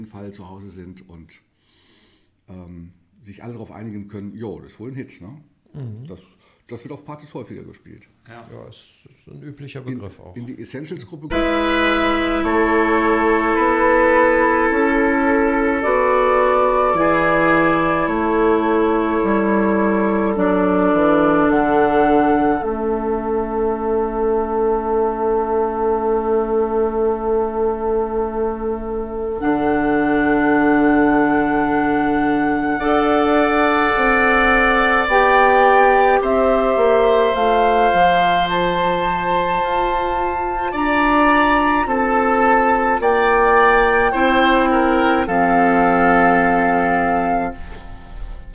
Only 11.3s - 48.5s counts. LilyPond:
<<
  \new Staff \with { instrumentName = "flute" } { \time 4/4 \tempo 4 = 53 e''4 cis''4 b'4 a'4 | d''2 cis''2 | d''4 fis''4 e''2~ | e''1 |
fis''1~ | fis''4 g''4 e''4 f''4 | a''2 ais''4 a''4 | g''2 f''2 | }
  \new Staff \with { instrumentName = "oboe" } { \time 4/4 b'4 a'2.~ | a'4 gis'4 a'2~ | a'1~ | a'1~ |
a'2. d''4~ | d''2 c''2~ | c''2 d''4 a'4 | d''4 c''8 ais'8 a'2 | }
  \new Staff \with { instrumentName = "clarinet" } { \time 4/4 e'1 | fis'4 e'2. | d'2 cis'2~ | cis'1 |
d'2. a'4~ | a'4 g'2 f'4~ | f'1~ | f'4 e'4 c'2 | }
  \new Staff \with { instrumentName = "bassoon" } { \time 4/4 gis4 a4 b4 cis'4 | b4 e4 a4 g4 | fis8 e8 d4 a2~ | a1 |
d2. d'4 | c'4 b4 c'8 ais8 a8 f8~ | f4 f'4 d'4 c'4 | ais4 c'4 f2 | }
>>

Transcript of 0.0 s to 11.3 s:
Fall zu Hause sind und ähm, sich alle darauf einigen können, jo, das ist wohl ein Hit. Ne? Mhm. Das, das wird auf Partys häufiger gespielt. Ja, ja ist, ist ein üblicher Begriff in, auch. In die Essentials-Gruppe